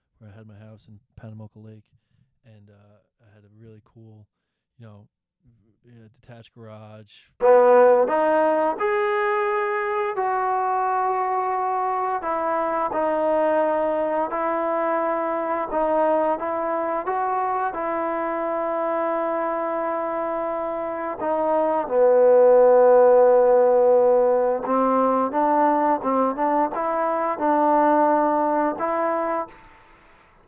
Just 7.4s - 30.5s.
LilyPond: \new Staff \with { instrumentName = "trombone" } { \time 4/4 \tempo 4 = 87 b4 dis'4 gis'2 | fis'2. e'4 | dis'2 e'2 | dis'4 e'4 fis'4 e'4~ |
e'1 | dis'4 b2.~ | b4 c'4 d'4 c'8 d'8 | e'4 d'2 e'4 | }